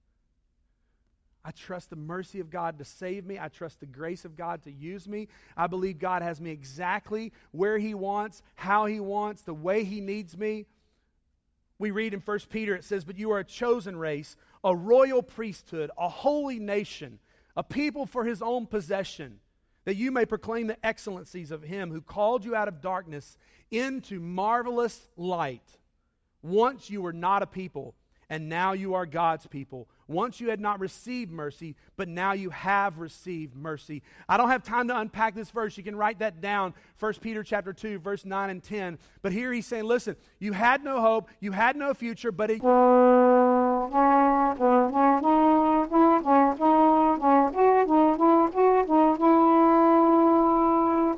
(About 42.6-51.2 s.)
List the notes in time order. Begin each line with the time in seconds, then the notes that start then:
42.60 B3
43.88 C#4
44.57 B3
44.90 C#4
45.20 D#4
45.88 E4
46.21 C#4
46.57 D#4
47.17 C#4
47.52 F#4
47.85 D#4
48.16 E4
48.52 F#4
48.85 D#4
49.17 E4